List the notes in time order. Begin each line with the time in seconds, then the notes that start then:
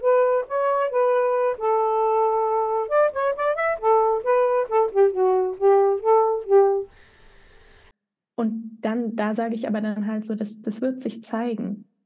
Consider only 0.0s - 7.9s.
0.00 B4
0.47 C#5
0.90 B4
1.57 A4
2.88 D5
3.12 C#5
3.35 D5
3.55 E5
3.78 A4
4.23 B4
4.68 A4
4.91 G4
5.11 F#4
5.57 G4
5.99 A4
6.43 G4